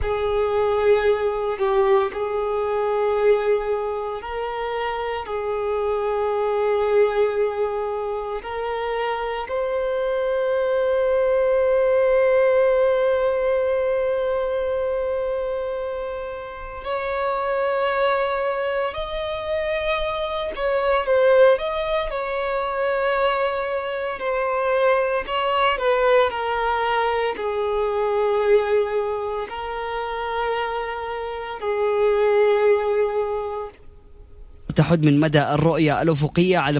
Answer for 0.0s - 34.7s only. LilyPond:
\new Staff \with { instrumentName = "violin" } { \time 4/4 \tempo 4 = 57 gis'4. g'8 gis'2 | ais'4 gis'2. | ais'4 c''2.~ | c''1 |
cis''2 dis''4. cis''8 | c''8 dis''8 cis''2 c''4 | cis''8 b'8 ais'4 gis'2 | ais'2 gis'2 | }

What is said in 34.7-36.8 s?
تحد من مدى الرؤية الأفقية على